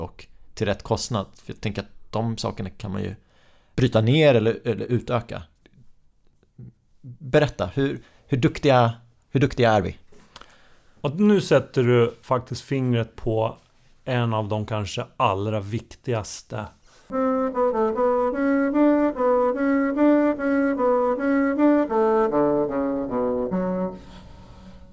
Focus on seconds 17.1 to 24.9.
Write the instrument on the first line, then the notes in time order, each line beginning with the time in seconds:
bassoon
17.10 C4
17.53 B3
17.72 A3
17.94 B3
18.31 C#4
18.72 D4
19.15 B3
19.53 C#4
19.95 D4
20.37 C#4
20.76 B3
21.17 C#4
21.56 D4
21.89 A3
22.29 D3
22.67 C#3
23.07 B2
23.50 F#3